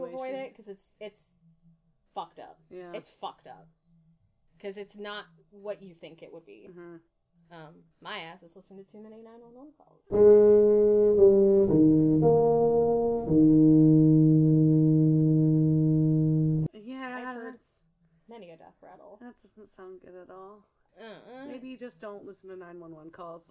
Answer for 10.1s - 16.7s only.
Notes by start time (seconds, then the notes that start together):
10.11 G#3
11.16 G3
11.69 D#3
12.21 A#3
13.26 D#3